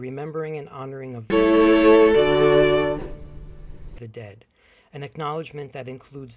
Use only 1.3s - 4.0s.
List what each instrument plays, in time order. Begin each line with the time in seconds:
1.30 cello A3, viola E4, violin A4 C#5
2.14 cello D3, viola F#4, violin D5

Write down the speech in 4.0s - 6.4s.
the dead, an acknowledgement that includes